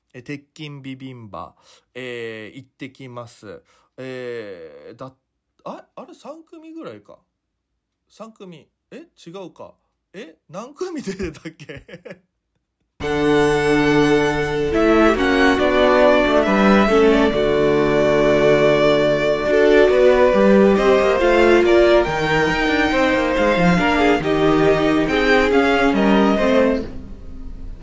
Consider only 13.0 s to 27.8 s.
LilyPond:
<<
  \new Staff \with { instrumentName = "violin" } { \time 4/4 \tempo 4 = 139 fis''1 | e''4 fis''4 d''2 | e''4. d''2~ d''8~ | d''1~ |
d''2 dis''4 f''4 | d''4 g''2. | f''2 dis''2 | g''4 f''4 dis''2 | }
  \new Staff \with { instrumentName = "violin" } { \time 4/4 a'1~ | a'8. g'16 fis'2. | b'4 a'4 fis'2~ | fis'2. a'4 |
b'2 c''2 | ais'2. c''4~ | c''4 ais'8 gis'8 g'2 | gis'2 ais'4 c''4 | }
  \new Staff \with { instrumentName = "viola" } { \time 4/4 d'1 | e'4 cis'4 d'2~ | d'4 cis'4 a2~ | a2. fis'4~ |
fis'4 g'2 f'4~ | f'4 dis'2.~ | dis'4 d'4 dis'2~ | dis'4 cis'2 c'4 | }
  \new Staff \with { instrumentName = "cello" } { \time 4/4 d1 | a4 ais4 b4. a8 | g4 a4 d2~ | d2. d'4 |
b4 g4 c'8 ais8 a4 | ais4 dis4 dis'8 d'8 c'8 ais8 | gis8 f8 ais4 dis2 | c'4 cis'4 g4 a4 | }
>>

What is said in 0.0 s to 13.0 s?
え、鉄筋ビビンバ、えー、行ってきます。えー、だ、あ、あれ3組ぐらいか。3組。え？違うか。え？何組で出たっけ？